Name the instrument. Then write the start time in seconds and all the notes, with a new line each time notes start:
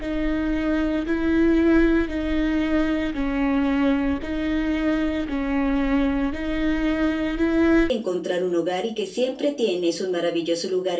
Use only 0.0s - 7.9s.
viola
0.00 D#4
1.06 E4
2.08 D#4
3.13 C#4
4.22 D#4
5.28 C#4
6.32 D#4
7.37 E4